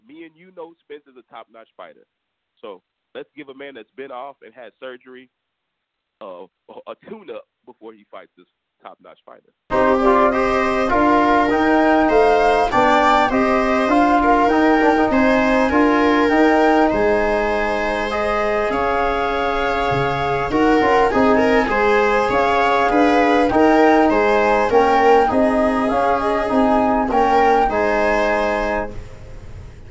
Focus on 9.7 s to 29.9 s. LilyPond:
<<
  \new Staff \with { instrumentName = "flute" } { \time 4/4 \tempo 4 = 100 c''8 d''8 dis''4 f''4 g''4 | f''4 g''4 dis''4 f''4 | g''4 gis''2 g''4 | gis''2 dis''4 f''4~ |
f''2 fis''4 gis''4~ | gis''4 f''2 g''4 | gis''4 g''4 dis''4 f''8 dis''8 | gis''4 g''4 gis''2 | }
  \new Staff \with { instrumentName = "viola" } { \time 4/4 g'4 c''4 ais'2 | c''4 d''4 c''4. ais'8~ | ais'4 c''4 ais'2 | c''2. cis''4~ |
cis''2 ais'4 gis'8 ais'8 | c''4 cis''4 b'4 ais'4 | c''4 ais'4 gis'2~ | gis'4 ais'4 c''2 | }
  \new Staff \with { instrumentName = "trombone" } { \time 4/4 dis'8 f'8 g'4 f'4 dis'4~ | dis'4 d'4 g'4 f'4 | dis'8 d'16 dis'4~ dis'16 f'4 dis'4~ | dis'2 gis'2~ |
gis'2 fis'8 f'8 dis'4 | gis'2. dis'4~ | dis'4 cis'4 dis'4 cis'4 | dis'4 cis'4 dis'2 | }
  \new Staff \with { instrumentName = "tuba" } { \time 4/4 c'2 d'4 dis'4 | a4 b4 c'4 d'4 | dis'4 c'4 d'4 dis'4 | gis2. cis'4~ |
cis'4 cis4 dis'8 cis'8 c'4 | gis4 cis'4 d'4 dis'4 | gis4 ais4 c'4 cis'4 | c'4 ais4 gis2 | }
>>